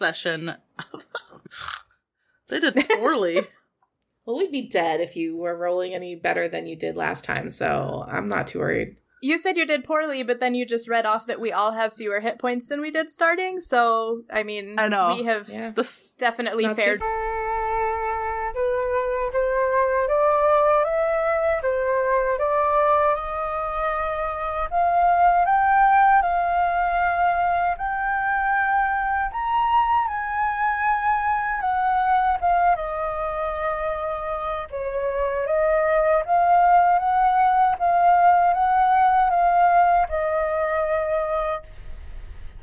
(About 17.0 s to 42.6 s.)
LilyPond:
\new Staff \with { instrumentName = "flute" } { \time 4/4 \tempo 4 = 78 a'2 b'4 c''4 | d''4 e''4 c''4 d''4 | dis''2 f''4 g''4 | f''2 g''2 |
ais''4 gis''2 fis''4 | f''8 dis''2~ dis''8 cis''4 | dis''4 f''4 fis''4 f''4 | fis''4 f''4 dis''2 | }